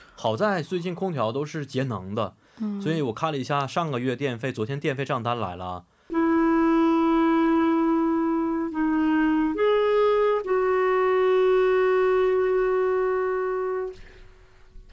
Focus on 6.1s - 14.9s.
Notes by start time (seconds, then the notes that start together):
6.10 E4
8.71 D#4
9.54 G#4
10.44 F#4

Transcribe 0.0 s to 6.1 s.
好在最近空调都是节能的，嗯，所以我看了一下上个月电费，昨天电费账单来了。